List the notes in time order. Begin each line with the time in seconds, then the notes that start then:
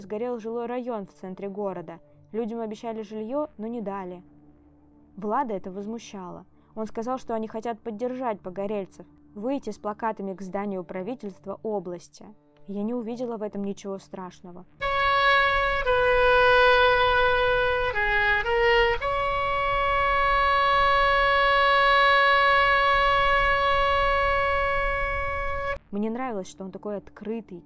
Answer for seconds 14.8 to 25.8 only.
14.80 C#5
15.85 B4
17.93 G#4
18.44 A#4
19.00 C#5